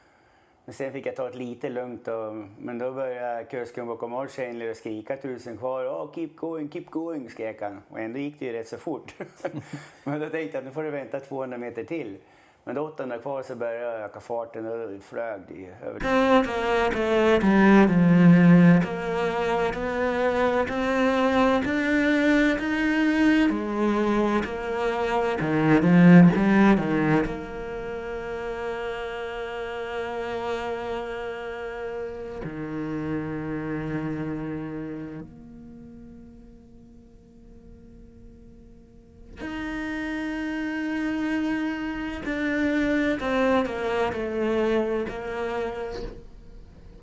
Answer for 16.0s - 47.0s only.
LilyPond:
\new Staff \with { instrumentName = "cello" } { \time 4/4 \tempo 4 = 64 c'8 ais8 a8 g8 f4 ais4 | b4 c'4 d'4 dis'4 | gis4 ais4 dis8 f8 g8 dis8 | ais1~ |
ais4. dis2~ dis8~ | dis8 ais2.~ ais8~ | ais4 dis'2. | d'4 c'8 ais8 a4 ais4 | }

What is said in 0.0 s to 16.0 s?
Men sen fick jag ta det lite lugnt och, men då började kusken bakom Odd Angel och skrika tusen kvar. Oh, keep going, keep going, skrek han. Och ändå gick det ju rätt så fort. men då tänkte jag att nu får du vänta 200 meter till. Men då 800 kvar så började jag öka farten och då flög det ju över